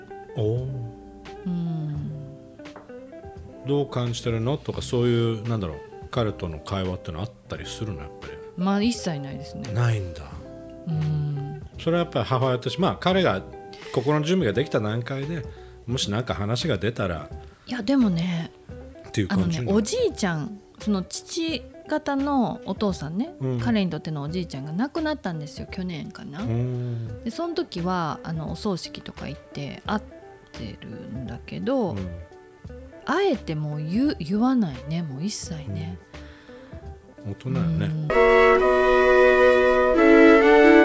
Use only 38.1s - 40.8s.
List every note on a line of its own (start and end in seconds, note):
38.10 38.58 A#3
38.10 39.93 F#4
38.10 38.56 C#5
38.10 38.58 E5
38.58 39.96 B3
38.58 39.95 B4
38.58 39.97 D#5
39.93 40.41 C#4
39.93 40.39 E4
39.93 40.85 A4
39.93 40.41 E5
40.41 40.63 D4
40.41 40.85 D4
40.41 40.85 F#5
40.63 40.85 E4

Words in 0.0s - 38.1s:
おー。うんどう感じてるの？とかそういうなんだろう彼との会話ってのあったりするの？やっぱり。まあ一切ないですね。ないんだ。うん。それはやっぱり母親としてまあ彼が心の準備ができた段階でもし何か話が出たらいやでもねっていうあの感じねおじいちゃんその父方のお父さんね、うん。彼にとってのおじいちゃんが亡くなったんですよ去年かな、うん。でその時はあのお葬式とか行って会ってるんだけど、うん。あえてもう言う言わないねもう一切ね、大人よね